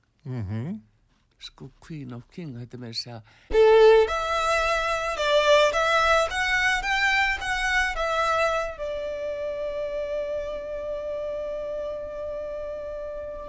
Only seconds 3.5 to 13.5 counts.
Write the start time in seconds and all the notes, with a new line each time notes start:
3.52 A4
4.07 E5
5.16 D5
5.72 E5
6.30 F#5
6.82 G5
7.40 F#5
7.95 E5
8.77 D5